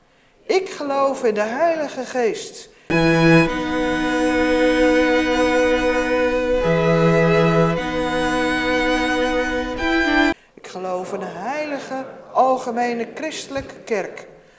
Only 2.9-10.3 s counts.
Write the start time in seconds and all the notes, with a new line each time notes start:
2.90 E3 E4 B4 G#5
3.46 B3 D#4 F#5
6.60 E3 G#4 E5
7.75 B3 D#4 F#5
9.77 E4 G5
10.04 D4